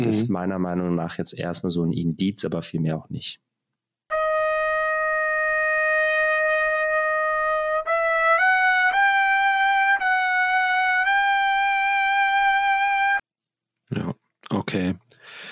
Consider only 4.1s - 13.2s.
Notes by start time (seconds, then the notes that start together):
4.10 D#5
7.85 E5
8.38 F#5
8.92 G5
10.00 F#5
11.05 G5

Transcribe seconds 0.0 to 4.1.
Ist meiner Meinung nach jetzt erstmal so ein Indiz, aber viel mehr auch nicht.